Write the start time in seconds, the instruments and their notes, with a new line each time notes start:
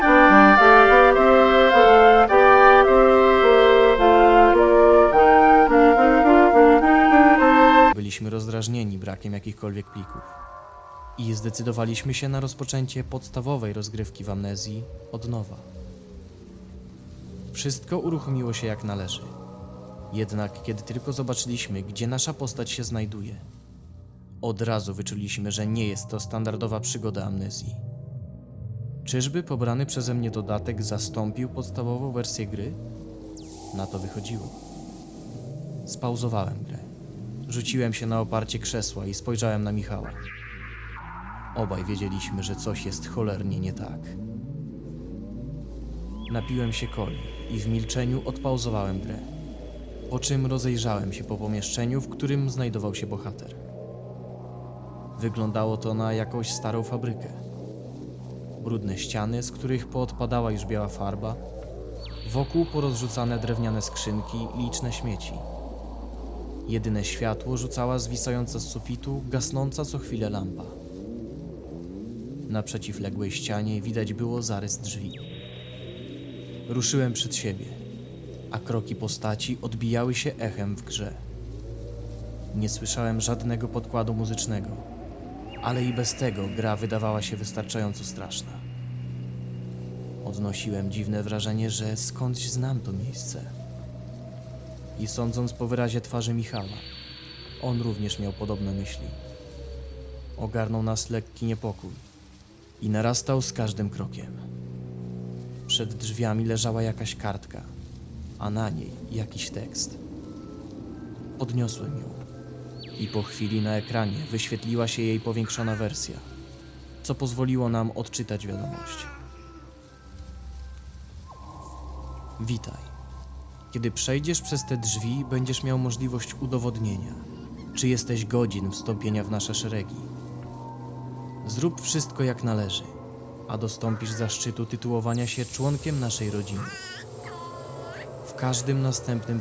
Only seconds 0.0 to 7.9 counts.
0.00 bassoon B3, clarinet D4, oboe D5, flute G5
0.28 bassoon G3
0.56 bassoon A3, clarinet G4, flute F5
0.88 bassoon B3
1.14 bassoon C4, oboe C5, flute E5
1.70 bassoon B3, clarinet A4, flute F5
1.85 bassoon A3
2.27 bassoon B3, clarinet G4, oboe D5, flute G5
2.83 bassoon C4, oboe C5, flute E5
3.42 bassoon A#3
3.97 bassoon A3, clarinet F4, flute F5
4.52 bassoon A#3, oboe A#4, flute D5
5.11 bassoon D#3, clarinet D#4, flute G5
5.66 bassoon A#3, clarinet D4, flute F5
5.95 bassoon C4, clarinet D#4
6.22 bassoon D4, clarinet F4
6.52 bassoon A#3, clarinet D4
6.80 bassoon D#4, clarinet D#4, flute G5
7.10 bassoon D4
7.37 bassoon C4, oboe C5, flute A5